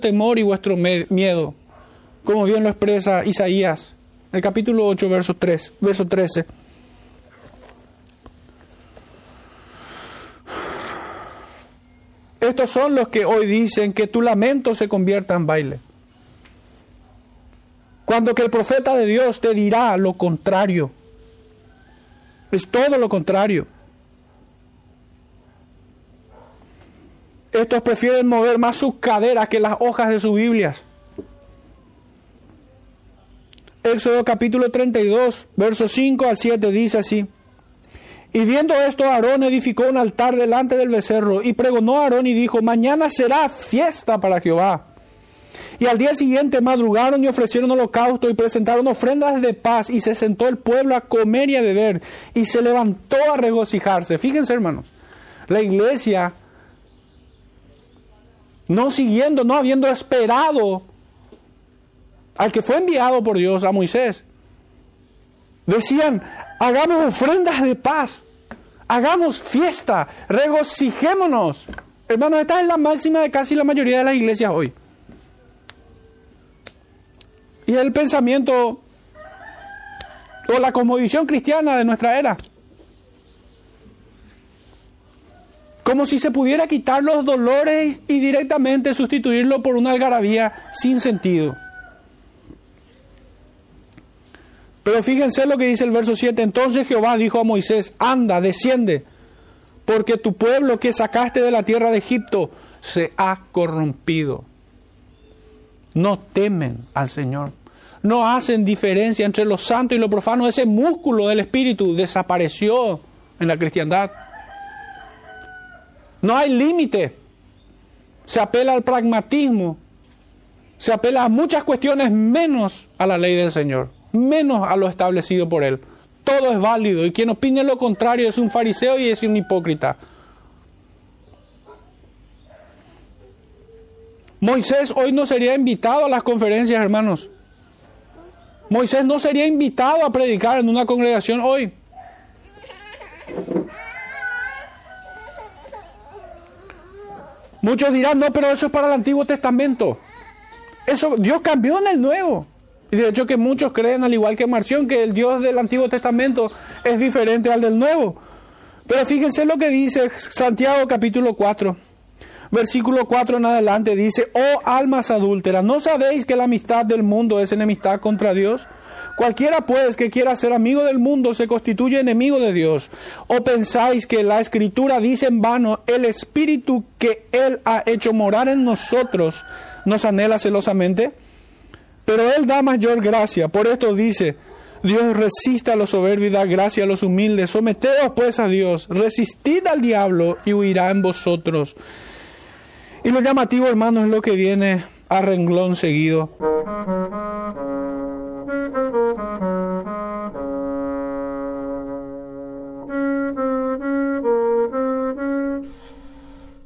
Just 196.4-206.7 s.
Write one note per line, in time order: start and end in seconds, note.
196.40 196.63 D#3
196.64 196.85 G#3
196.85 197.08 F#3
197.10 197.53 G#3
197.53 198.45 C#3
198.46 198.69 C#4
198.73 198.91 C4
198.91 199.14 A#3
199.16 199.39 G#3
199.39 199.84 F#3
199.84 200.30 G#3
200.33 202.86 C#3
202.87 203.33 C#4
203.35 203.78 C4
203.78 204.22 C#4
204.22 204.68 A#3
204.71 205.15 C4
205.15 205.61 C#4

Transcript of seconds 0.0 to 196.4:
temor y vuestro miedo, como bien lo expresa Isaías, en el capítulo 8, verso, 3, verso 13. Estos son los que hoy dicen que tu lamento se convierta en baile. Cuando que el profeta de Dios te dirá lo contrario. Es todo lo contrario. Estos prefieren mover más sus caderas que las hojas de sus Biblias. Éxodo capítulo 32, versos 5 al 7 dice así. Y viendo esto, Aarón edificó un altar delante del becerro y pregonó a Aarón y dijo, mañana será fiesta para Jehová. Y al día siguiente madrugaron y ofrecieron holocausto y presentaron ofrendas de paz y se sentó el pueblo a comer y a beber y se levantó a regocijarse. Fíjense hermanos, la iglesia no siguiendo, no habiendo esperado al que fue enviado por Dios a Moisés. Decían, hagamos ofrendas de paz, hagamos fiesta, regocijémonos. Hermanos, esta es la máxima de casi la mayoría de las iglesias hoy. Y el pensamiento o la cosmovisión cristiana de nuestra era. Como si se pudiera quitar los dolores y directamente sustituirlo por una algarabía sin sentido. Pero fíjense lo que dice el verso 7. Entonces Jehová dijo a Moisés, anda, desciende, porque tu pueblo que sacaste de la tierra de Egipto se ha corrompido. No temen al Señor. No hacen diferencia entre lo santo y lo profano. Ese músculo del Espíritu desapareció en la cristiandad. No hay límite. Se apela al pragmatismo. Se apela a muchas cuestiones menos a la ley del Señor, menos a lo establecido por Él. Todo es válido y quien opine lo contrario es un fariseo y es un hipócrita. Moisés hoy no sería invitado a las conferencias, hermanos. Moisés no sería invitado a predicar en una congregación hoy. Muchos dirán, no, pero eso es para el Antiguo Testamento. Eso Dios cambió en el Nuevo. Y de hecho que muchos creen, al igual que Marción, que el Dios del Antiguo Testamento es diferente al del Nuevo. Pero fíjense lo que dice Santiago capítulo 4. Versículo 4 en adelante dice, oh almas adúlteras, ¿no sabéis que la amistad del mundo es enemistad contra Dios? Cualquiera pues que quiera ser amigo del mundo se constituye enemigo de Dios. ¿O pensáis que la escritura dice en vano, el espíritu que Él ha hecho morar en nosotros nos anhela celosamente? Pero Él da mayor gracia. Por esto dice, Dios resiste a los soberbios y da gracia a los humildes. Someteos pues a Dios, resistid al diablo y huirá en vosotros. Y lo llamativo, hermanos, es lo que viene a renglón seguido.